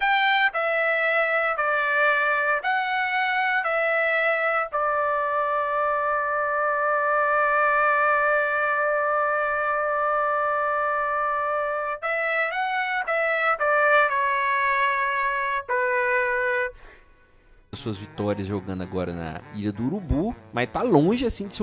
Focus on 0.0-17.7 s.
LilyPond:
\new Staff \with { instrumentName = "trumpet" } { \time 4/4 \tempo 4 = 115 g''4 e''2 d''4~ | d''4 fis''2 e''4~ | e''4 d''2.~ | d''1~ |
d''1~ | d''2. e''4 | fis''4 e''4 d''4 cis''4~ | cis''2 b'2 | }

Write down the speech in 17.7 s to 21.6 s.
as suas vitórias jogando agora na Ilha do Urubu, mas tá longe assim de ser